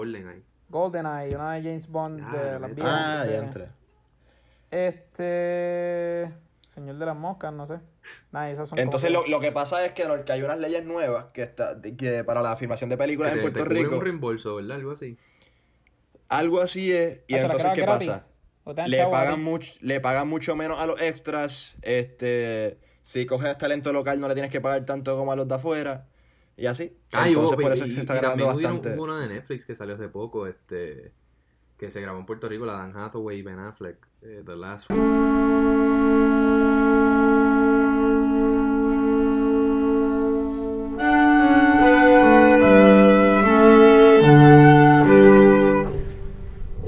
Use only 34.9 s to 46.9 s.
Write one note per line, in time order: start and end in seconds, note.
34.90 40.99 A3
34.90 41.00 C#4
34.90 41.80 A4
34.90 40.96 E5
40.96 41.38 D4
40.96 43.43 D4
40.96 42.59 F#5
41.38 41.79 C#4
41.80 42.21 B3
41.80 43.43 B4
42.21 42.61 A3
42.60 43.42 G3
42.60 44.22 E5
43.42 44.21 A3
43.42 44.22 C#4
43.42 45.05 A4
44.21 45.02 D3
44.21 45.85 D4
44.21 45.06 F#5
45.04 45.85 G3
45.04 45.86 G4
45.04 45.87 B4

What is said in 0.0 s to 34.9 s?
Golden ahí. Golden Eye, una de James Bond Ah, de las. Ah, de- ya entré. Este. Señor de las moscas, no sé. Nah, esas son Entonces como lo, lo que pasa es que, no- que hay unas leyes nuevas que, está, que para la filmación de películas en Puerto te Rico. un reembolso, ¿verdad? Algo así. Algo así es. Y Ah, ¿se la entonces, ¿qué gratis? pasa? ¿O te dan Le pagan, ti? mucho, le pagan mucho menos a los extras. Este, si coges talento local no le tienes que pagar tanto como a los de afuera. Y así. Ah, entonces hubo- por eso y- se está y grabando bastante. Hubo una de Netflix que salió hace poco, este, que se grabó en Puerto Rico, la Dan Hathaway y Ben Affleck, eh, The Last